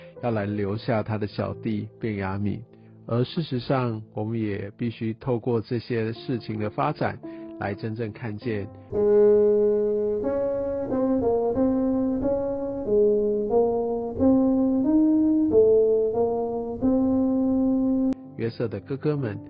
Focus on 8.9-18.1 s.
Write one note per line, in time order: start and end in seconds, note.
8.92 10.22 G#3
10.22 10.88 C#4
10.90 11.21 C4
11.21 11.54 A#3
11.55 12.21 C4
12.21 12.85 C#4
12.85 13.49 G#3
13.49 14.15 A#3
14.19 14.83 C4
14.83 15.49 D#4
15.51 16.13 A3
16.13 16.79 A#3
16.81 18.13 C4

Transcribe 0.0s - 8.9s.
要来留下他的小弟便雅悯。而事实上，我们也必须透过这些事情的发展，来真正看见